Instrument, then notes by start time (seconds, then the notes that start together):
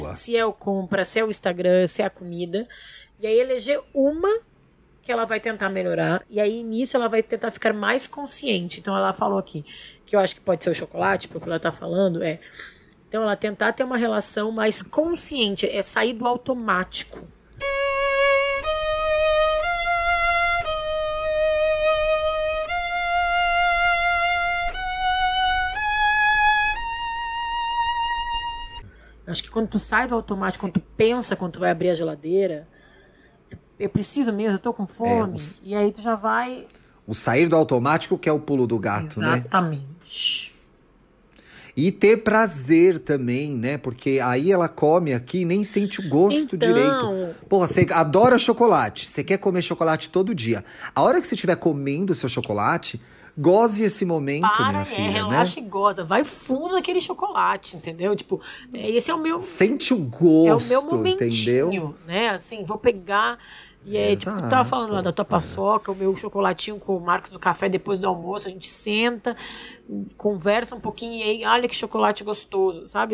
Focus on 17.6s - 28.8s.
violin
17.60 C#5
18.63 D#5
19.62 F5
20.64 D#5
22.67 F5
24.73 F#5
25.75 G#5
26.75 A#5